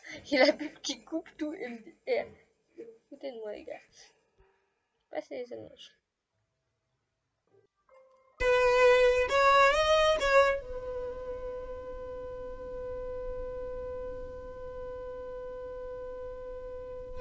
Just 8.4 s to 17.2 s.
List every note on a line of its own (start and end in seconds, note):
8.40 9.28 B4
9.29 9.73 C#5
9.73 10.17 D#5
10.20 10.61 C#5
10.61 17.21 B4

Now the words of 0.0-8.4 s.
Il a bu qui coupe tout MDR. Foutez de moi, les gars. Passez les images.